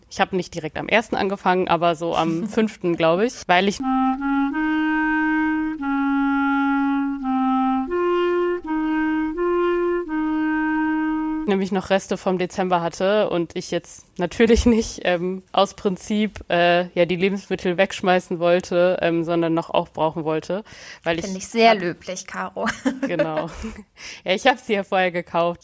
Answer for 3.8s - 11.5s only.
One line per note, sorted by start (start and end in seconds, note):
3.80 4.16 C4
4.17 4.50 C#4
4.50 5.75 D#4
5.78 7.20 C#4
7.20 7.87 C4
7.87 8.59 F4
8.64 9.33 D#4
9.33 10.05 F4
10.05 11.47 D#4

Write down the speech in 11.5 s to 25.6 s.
nämlich noch Reste vom Dezember hatte und ich jetzt natürlich nicht ähm, aus Prinzip äh, ja die Lebensmittel wegschmeißen wollte, ähm, sondern noch aufbrauchen wollte, weil Finde ich sehr hab, löblich, Caro. genau. Ja, ich habe sie ja vorher gekauft.